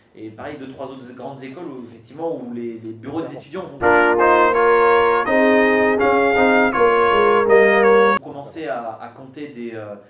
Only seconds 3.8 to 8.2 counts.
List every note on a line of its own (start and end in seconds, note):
3.80 5.26 A#3
3.80 4.17 D4
3.80 4.52 F4
3.80 4.18 A#4
4.18 4.53 D#4
4.18 4.54 C5
4.53 5.26 F4
4.53 5.27 A#4
4.53 5.25 C#5
5.25 5.99 C4
5.25 5.97 D#4
5.25 6.74 G#4
5.25 5.98 D#5
5.97 6.34 C#4
5.97 6.35 C#4
5.97 6.72 F5
6.35 6.72 C4
6.35 6.72 D#4
6.72 7.11 A#3
6.72 7.45 F4
6.72 8.17 A#4
6.72 7.45 C#5
7.11 7.46 G#3
7.46 8.17 G3
7.46 8.17 A#3
7.46 7.83 D#5
7.83 8.17 C#5